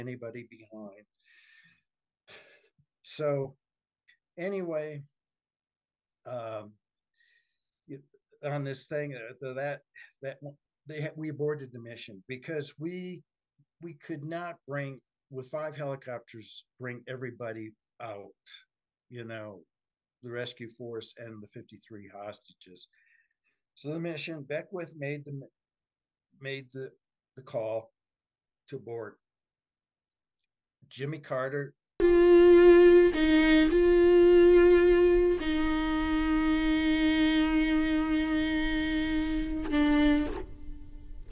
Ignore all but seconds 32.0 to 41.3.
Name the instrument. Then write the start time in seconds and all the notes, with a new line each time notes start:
viola
32.00 F4
33.13 D#4
33.70 F4
35.40 D#4
39.70 D4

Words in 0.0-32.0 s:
anybody behind. So anyway, um, on this thing, uh, that that they we aborted the mission because we we could not bring with five helicopters bring everybody out you know the rescue force and the 53 hostages. So the mission beckwith made the made the the call to board. Jimmy carter